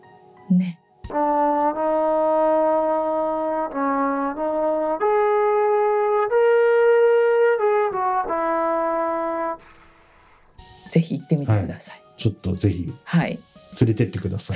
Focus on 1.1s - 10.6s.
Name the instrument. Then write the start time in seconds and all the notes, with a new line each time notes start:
trombone
1.10 D4
1.75 D#4
3.71 C#4
4.35 D#4
5.00 G#4
6.30 A#4
7.59 G#4
7.92 F#4
8.28 E4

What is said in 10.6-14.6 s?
ぜひ行ってみてください。ちょっとぜひはい、連れてってください。